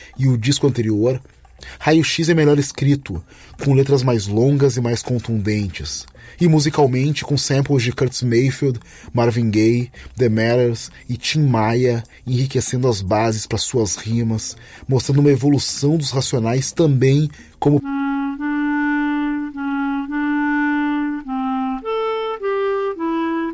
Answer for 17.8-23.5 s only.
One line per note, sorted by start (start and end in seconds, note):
17.80 18.37 C#4
18.37 19.51 D4
19.52 20.08 C#4
20.08 21.22 D4
21.23 21.81 C4
21.82 22.39 A4
22.39 22.95 G4
22.95 23.52 E4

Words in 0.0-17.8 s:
e o disco anterior, Raio X é melhor escrito, com letras mais longas e mais contundentes, e musicalmente com samples de Curtis Mayfield, Marvin Gaye, The Matters e Tim Maia, enriquecendo as bases para suas rimas, mostrando uma evolução dos Racionais também como